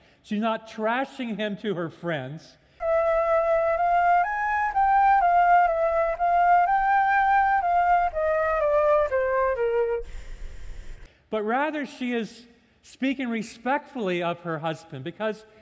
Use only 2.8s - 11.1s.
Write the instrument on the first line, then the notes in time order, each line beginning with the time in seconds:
flute
2.80 E5
3.77 F5
4.23 G#5
4.73 G5
5.20 F5
5.67 E5
6.18 F5
6.66 G5
7.61 F5
8.12 D#5
8.60 D5
9.10 C5
9.55 A#4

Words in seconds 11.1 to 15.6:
but rather she is speaking respectfully of her husband because